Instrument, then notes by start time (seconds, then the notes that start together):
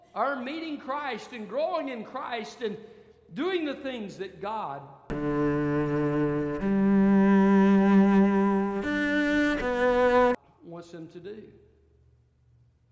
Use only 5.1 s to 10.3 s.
cello
5.10 D3
6.60 G3
8.83 D4
9.60 B3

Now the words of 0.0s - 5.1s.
are meeting Christ and growing in Christ and doing the things that God